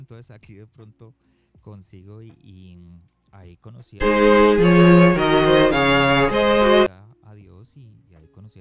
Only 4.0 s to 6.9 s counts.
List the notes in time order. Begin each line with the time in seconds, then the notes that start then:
4.00 G#3 D#4 G#4 C5
4.58 F3 F4 C#5
5.14 D#3 F#4 A#4 D#5
5.45 C5
5.71 C#3 G#4 C#5 F5
6.29 G#3 C5 D#5
6.61 F#4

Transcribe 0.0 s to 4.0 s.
entonces aquí de pronto consigo y, ahí conocí